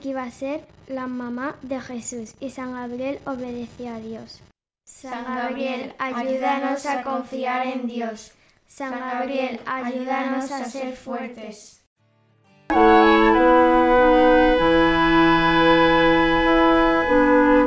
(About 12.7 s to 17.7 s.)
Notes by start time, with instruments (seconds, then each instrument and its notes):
12.70 bassoon A3, clarinet E4, oboe C#5, flute F#5
13.01 flute G#5
13.20 flute A5
13.33 bassoon B3, oboe B4, flute F#5
13.96 clarinet D#4
14.57 bassoon E3, clarinet E4, flute G#5
16.43 bassoon E4
17.07 bassoon B3, clarinet D4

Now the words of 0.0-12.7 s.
que iba a ser la mamá de Jesús y San Gabriel obedeció a Dios. San Gabriel, ayúdanos a confiar en Dios. San Gabriel, ayúdanos a ser fuertes.